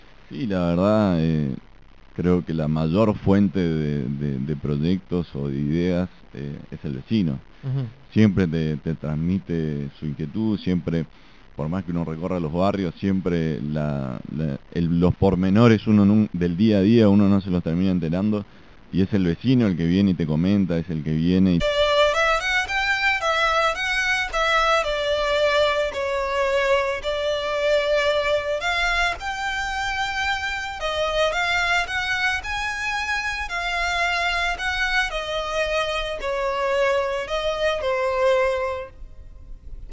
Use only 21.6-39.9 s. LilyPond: \new Staff \with { instrumentName = "violin" } { \time 4/4 \tempo 4 = 111 d''4 e''8 fis''8 g''4 e''4 | fis''4 e''4 d''2 | cis''2 d''2~ | d''4 f''4 g''2~ |
g''4 dis''4 f''4 fis''4 | gis''2 f''2 | fis''4 dis''2 cis''4~ | cis''4 dis''4 c''2 | }